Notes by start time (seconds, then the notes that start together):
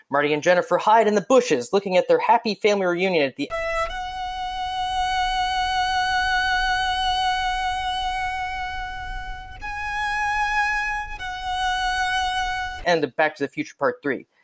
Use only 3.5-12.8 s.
3.50 E5
3.89 F#5
9.61 G#5
11.18 F#5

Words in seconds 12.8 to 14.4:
end of Back to the Future Part 3.